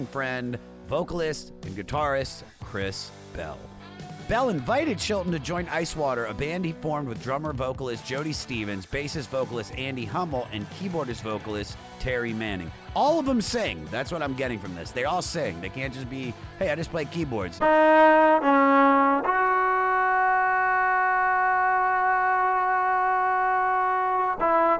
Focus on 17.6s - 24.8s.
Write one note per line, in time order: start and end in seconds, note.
17.60 18.41 D#4
18.41 19.23 C#4
19.24 24.38 F#4
24.40 24.79 E4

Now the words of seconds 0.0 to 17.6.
friend, vocalist, and guitarist Chris Bell. Bell invited Chilton to join Icewater, a band he formed with drummer vocalist Jody Stevens, bassist vocalist Andy Hummel, and keyboardist vocalist Terry Manning. All of them sing. That's what I'm getting from this. They all sing. They can't just be, hey, I just play keyboards.